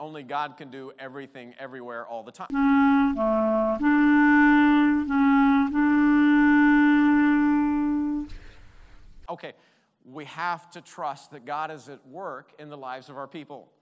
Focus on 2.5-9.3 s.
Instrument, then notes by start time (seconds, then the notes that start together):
clarinet
2.50 C#4
3.14 A3
3.79 D4
5.05 C#4
5.70 D4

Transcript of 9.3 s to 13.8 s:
Okay, we have to trust that God is at work in the lives of our people.